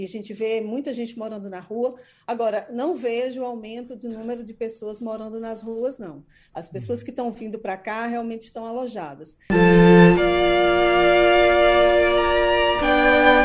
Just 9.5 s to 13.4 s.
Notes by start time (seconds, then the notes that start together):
9.50 F3 F4 A4 A5
10.15 A#3 D5 F5
12.16 A#5
12.80 B3 D4 G5